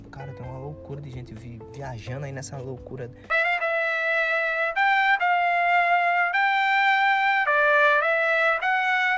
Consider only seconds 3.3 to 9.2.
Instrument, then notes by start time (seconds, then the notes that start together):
trumpet
3.30 E5
3.45 F5
3.60 E5
4.75 G5
5.19 F5
6.33 G5
7.46 D5
8.01 E5
8.61 F#5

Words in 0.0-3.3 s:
Cara, tem uma loucura de gente vi, viajando aí nessa loucura